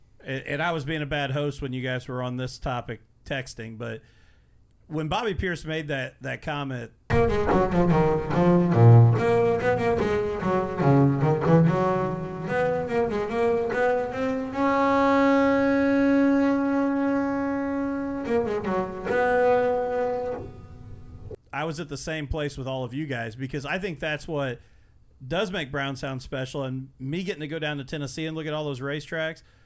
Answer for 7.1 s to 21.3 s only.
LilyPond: \new Staff \with { instrumentName = "double bass" } { \time 4/4 \tempo 4 = 145 ais8 gis8 fis8 f8 dis4 f4 | ais,4 ais4 b8 ais8 gis4 | fis4 cis4 dis8 e8 fis4~ | fis4 b4 ais8 gis8 ais4 |
b4 c'4 cis'2~ | cis'1~ | cis'2. ais8 gis8 | fis4 b2. | }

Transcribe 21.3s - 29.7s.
I was at the same place with all of you guys because I think that's what does make Brownstown special. And me getting to go down to Tennessee and look at all those racetracks,